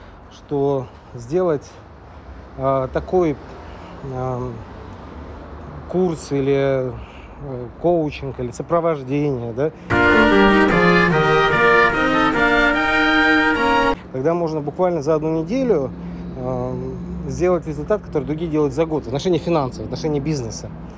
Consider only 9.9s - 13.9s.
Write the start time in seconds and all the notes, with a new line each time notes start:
9.90 A#3 D4 F4 A#4
10.13 A3
10.29 G3 G4
10.48 D#4
10.69 F3 F4 G#4 D5
11.10 D#3 G4 A#4 D#5
11.51 A#3 F4 D5
11.92 C4 D#4 D#5
12.12 A4
12.33 A#3 D4 A#4 F5
12.74 D#4 G5
13.54 A#3 C#4 A#5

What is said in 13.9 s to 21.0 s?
когда можно буквально за одну неделю э, сделать результат, который другие делают за год в отношении финансов, в отношении бизнеса.